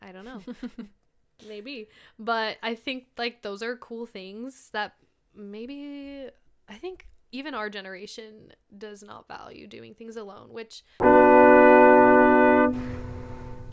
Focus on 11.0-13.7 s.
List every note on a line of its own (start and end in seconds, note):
11.00 12.72 B3
11.00 12.72 D4
11.00 12.70 F#4
11.00 12.72 B4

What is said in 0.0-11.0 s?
I don't know. maybe. But I think like those are cool things that maybe I think even our generation does not value doing things alone, which